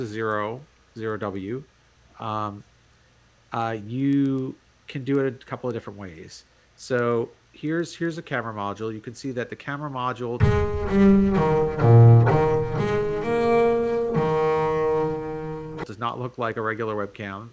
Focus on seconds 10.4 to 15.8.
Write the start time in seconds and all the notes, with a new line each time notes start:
10.41 G#3
10.89 G3
11.36 D#3
11.81 A#2
12.30 D#3
12.78 G#3
13.23 A#3
14.15 D#3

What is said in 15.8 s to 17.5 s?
does not look like a regular webcam.